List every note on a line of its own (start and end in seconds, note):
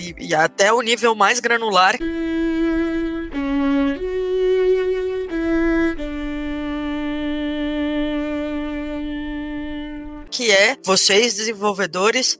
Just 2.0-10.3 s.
2.00 3.31 E4
3.33 3.96 C#4
3.96 5.28 F#4
5.30 5.96 E4
5.97 10.25 D4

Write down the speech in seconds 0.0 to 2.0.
e, e, até o nível mais granular